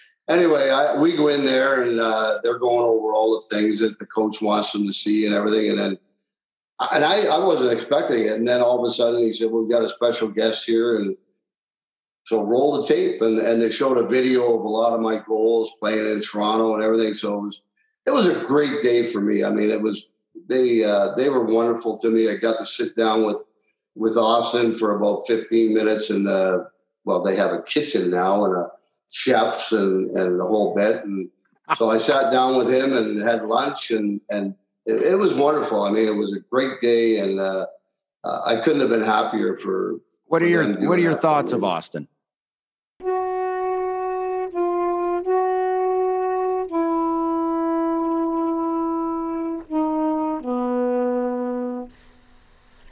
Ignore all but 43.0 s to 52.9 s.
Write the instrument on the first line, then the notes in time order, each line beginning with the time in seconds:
saxophone
43.00 F#4
44.49 F4
45.22 F#4
46.66 E4
49.67 D#4
50.40 B3